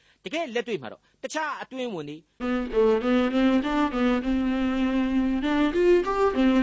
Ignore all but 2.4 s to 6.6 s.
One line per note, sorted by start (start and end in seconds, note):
2.40 2.69 B3
2.73 3.01 A3
3.01 3.31 B3
3.31 3.61 C4
3.63 3.92 D4
3.92 4.22 B3
4.22 5.42 C4
5.42 5.73 D4
5.73 6.03 F4
6.04 6.33 G4
6.33 6.63 C4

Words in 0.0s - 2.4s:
တကယ်လက်တွေ့မှာတော့တခြားအတွင်းဝင်တွေ